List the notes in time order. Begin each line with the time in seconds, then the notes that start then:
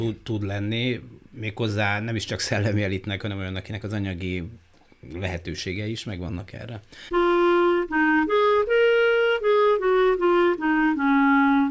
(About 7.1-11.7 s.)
7.11 F4
7.88 D#4
8.26 G#4
8.66 A#4
9.40 G#4
9.79 F#4
10.17 F4
10.57 D#4
10.95 C#4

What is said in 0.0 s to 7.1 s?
tud, tud lenni, méghozzá nem is csak szellemi elitnek, hanem olyan, akinek az anyagi lehetősége is megvannak erre.